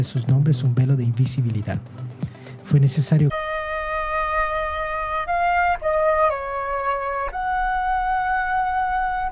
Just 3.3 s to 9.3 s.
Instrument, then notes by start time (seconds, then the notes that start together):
flute
3.30 D#5
5.26 F5
5.81 D#5
6.30 C#5
7.31 F#5